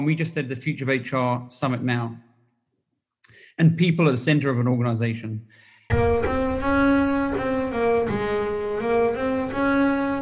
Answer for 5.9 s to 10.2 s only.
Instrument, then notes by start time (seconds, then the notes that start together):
double bass
5.90 A#3
6.25 C4
6.60 C#4
7.37 C4
7.71 A#3
8.09 G#3
8.80 A#3
9.15 C4
9.52 C#4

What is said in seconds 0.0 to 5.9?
and we just did the Future of HR Summit now, and people at the center of an organization,